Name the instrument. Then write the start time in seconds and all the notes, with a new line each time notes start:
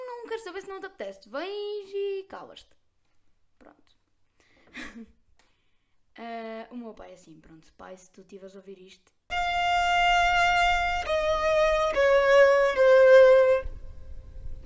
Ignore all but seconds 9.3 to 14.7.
violin
9.30 F5
11.06 D#5
11.94 C#5
12.75 C5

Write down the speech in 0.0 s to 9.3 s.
não quero saber se não te apetece. Vens e calas-te. Pronto. Ah, o meu pai é assim, pronto. Pai, se tu estiveres a ouvir isto,